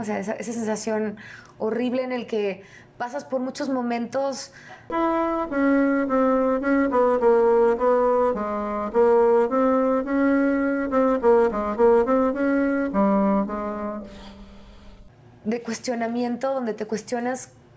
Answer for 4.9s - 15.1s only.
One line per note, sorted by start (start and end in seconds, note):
4.90 5.47 E4
5.50 6.07 C#4
6.08 6.60 C4
6.60 6.89 C#4
6.90 7.19 B3
7.20 7.77 A#3
7.77 8.34 B3
8.34 8.91 G#3
8.92 9.49 A#3
9.49 10.04 C4
10.04 10.89 C#4
10.90 11.19 C4
11.21 11.50 A#3
11.51 11.76 G#3
11.76 12.05 A#3
12.05 12.33 C4
12.33 12.90 C#4
12.92 13.46 G3
13.46 14.03 G#3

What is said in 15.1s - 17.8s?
de cuestionamiento donde te cuestionas